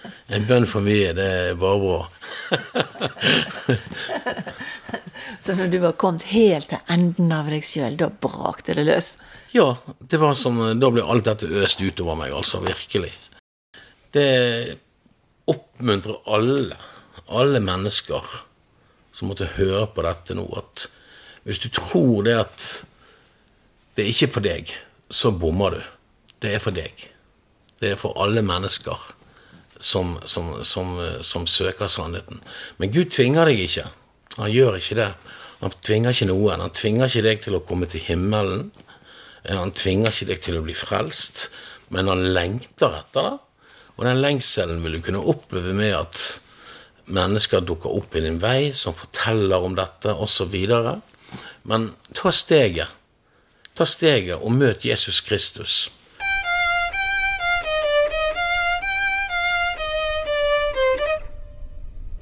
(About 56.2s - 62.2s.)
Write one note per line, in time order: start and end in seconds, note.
56.20 56.43 G5
56.43 56.91 F5
56.92 57.39 G5
57.39 57.63 F5
57.63 57.84 D#5
57.84 58.07 D5
58.10 58.34 D#5
58.35 58.81 F5
58.81 59.28 G5
59.28 59.76 F5
59.77 60.24 D#5
60.26 60.73 D5
60.73 60.97 C5
60.98 61.06 D5
61.06 61.18 D#5